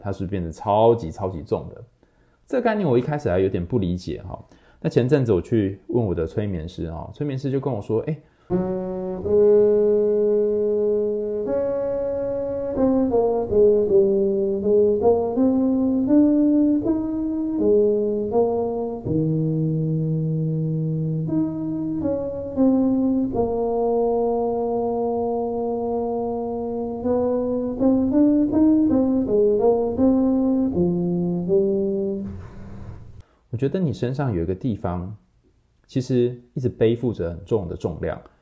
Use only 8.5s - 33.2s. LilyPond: \new Staff \with { instrumentName = "tuba" } { \time 4/4 \tempo 4 = 81 fis4 gis2. | cis'4.~ cis'16 c'8 ais8 gis8 g8.~ | g16 gis8 ais8 c'4 d'4 dis'8.~ | dis'16 gis4 ais4 dis4.~ dis16~ |
dis4~ dis16 dis'4 cis'8. c'4 | ais1~ | ais4 b4 c'8 d'8 dis'8 c'8 | gis8 ais8 c'4 f4 g4 | }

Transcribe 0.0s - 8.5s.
它是是变得超级超级重的。这个概念我一开始还有点不理解哈。那前阵子我去问我的催眠师啊，催眠师就跟我说：“哎，